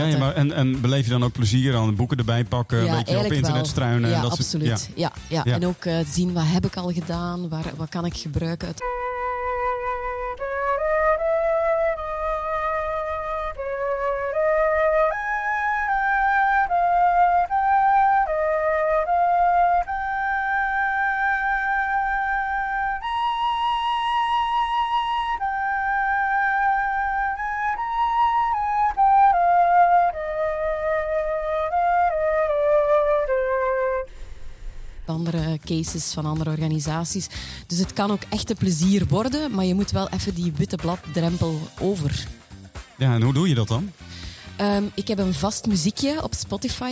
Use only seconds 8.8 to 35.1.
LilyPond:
\new Staff \with { instrumentName = "flute" } { \time 4/4 \tempo 4 = 76 b'2 cis''8 dis''8 e''4 | dis''2 cis''4 dis''4 | gis''4 g''4 f''4 g''4 | dis''4 f''4 g''2~ |
g''2 ais''2~ | ais''4 g''2~ g''8 gis''8 | ais''4 gis''8 g''8 f''4 dis''4~ | dis''4 f''8 dis''8 d''4 c''4 | }